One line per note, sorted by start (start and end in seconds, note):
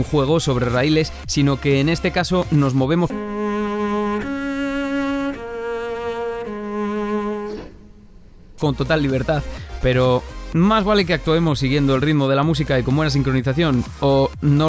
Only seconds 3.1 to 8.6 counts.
3.10 4.21 G#3
4.22 5.33 C#4
5.34 6.45 A#3
6.45 7.56 G#3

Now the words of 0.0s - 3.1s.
juego sobre raíles, sino que en este caso nos movemos